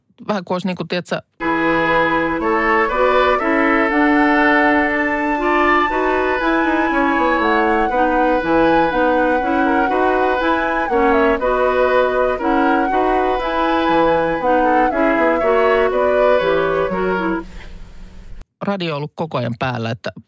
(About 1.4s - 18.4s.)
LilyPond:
<<
  \new Staff \with { instrumentName = "flute" } { \time 4/4 \tempo 4 = 120 b'2 cis''4 d''4 | e''4 fis''2 a''4~ | a''2 gis''2 | fis''2 gis''4 fis''4~ |
fis''2 gis''4 fis''8 e''8 | dis''2 fis''2 | gis''2 fis''4 e''4~ | e''4 d''4 cis''2 | }
  \new Staff \with { instrumentName = "oboe" } { \time 4/4 gis'2 a'4 b'4 | a'1 | d''4 b'2 cis''4~ | cis''4 b'2.~ |
b'8 ais'8 b'2 cis''4 | b'2 ais'4 b'4~ | b'2~ b'8 a'8 gis'4 | cis''4 b'2 ais'4 | }
  \new Staff \with { instrumentName = "clarinet" } { \time 4/4 e'2. fis'4 | e'4 d'2. | f'4 fis'4 e'2~ | e'4 dis'4 e'4 dis'4 |
e'4 fis'4 e'4 cis'4 | fis'2 e'4 fis'4 | e'2 dis'4 e'4 | fis'2 g'4 fis'8 e'8 | }
  \new Staff \with { instrumentName = "bassoon" } { \time 4/4 e2 a4 b4 | cis'4 d'2.~ | d'4 dis'4 e'8 dis'8 cis'8 b8 | a4 b4 e4 b4 |
cis'4 dis'4 e'4 ais4 | b2 cis'4 dis'4 | e'4 e4 b4 cis'8 b8 | ais4 b4 e4 fis4 | }
>>